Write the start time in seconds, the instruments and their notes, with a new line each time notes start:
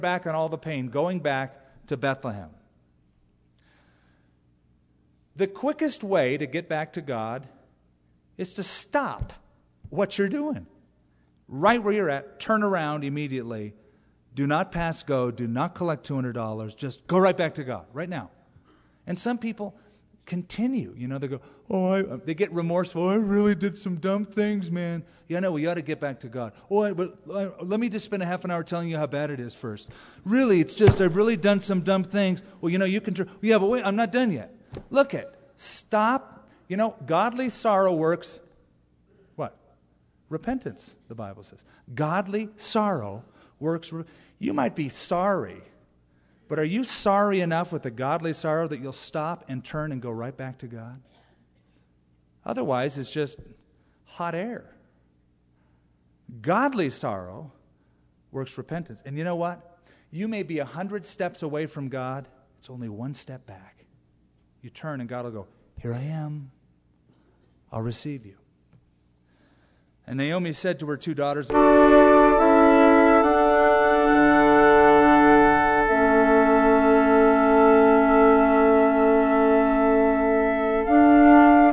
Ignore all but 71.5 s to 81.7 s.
71.50 bassoon D4, clarinet F#4, oboe A4, flute D5
72.36 bassoon C#4, clarinet E4, flute E5
73.22 bassoon D4, clarinet D4, flute F#5
74.12 bassoon D3
75.86 bassoon A3, clarinet C#4, flute E5
80.85 bassoon D4, clarinet D4, flute F5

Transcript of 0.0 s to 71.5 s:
back on all the pain, going back to Bethlehem. The quickest way to get back to God is to stop what you're doing right where you're at, turn around immediately. Do not pass go. Do not collect $200. Just go right back to God, right now. And some people continue. You know, they go, oh, I, they get remorseful. I really did some dumb things, man. Yeah, no, we ought to get back to God. Oh, I, but uh, let me just spend a half an hour telling you how bad it is first. Really, it's just I've really done some dumb things. Well, you know, you can. Tr- yeah, but wait, I'm not done yet. Look at, stop. You know, godly sorrow works repentance, the Bible says. Godly sorrow works. Re- you might be sorry, but are you sorry enough with the godly sorrow that you'll stop and turn and go right back to God? Otherwise, it's just hot air. Godly sorrow works repentance. And you know what? You may be a hundred steps away from God, it's only one step back. You turn, and God will go, Here I am. I'll receive you. And Naomi said to her two daughters